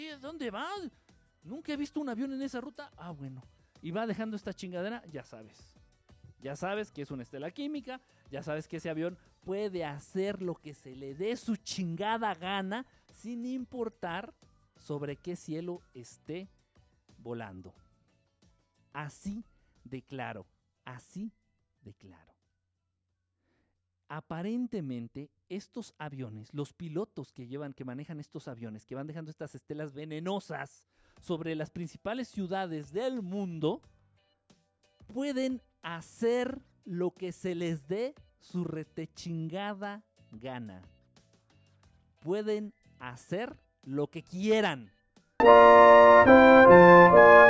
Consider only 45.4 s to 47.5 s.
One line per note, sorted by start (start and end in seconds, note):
45.40 46.23 A#3
45.40 46.27 D5
45.40 46.26 A#5
45.46 46.26 F4
46.24 46.66 C4
46.24 46.64 E4
46.24 47.10 C5
46.24 46.67 G5
46.64 47.10 F3
46.64 47.47 F4
46.64 47.11 A5
47.10 47.50 A#3
47.10 47.50 D5
47.10 47.50 G#5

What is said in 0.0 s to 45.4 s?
¿dónde va? Nunca he visto un avión en esa ruta. Ah, bueno. Y va dejando esta chingadera, ya sabes. Ya sabes que es una estela química, ya sabes que ese avión puede hacer lo que se le dé su chingada gana sin importar sobre qué cielo esté volando. Así de claro, así de claro. Aparentemente, estos aviones, los pilotos que llevan, que manejan estos aviones, que van dejando estas estelas venenosas sobre las principales ciudades del mundo, pueden hacer lo que se les dé su retechingada gana. Pueden hacer lo que quieran.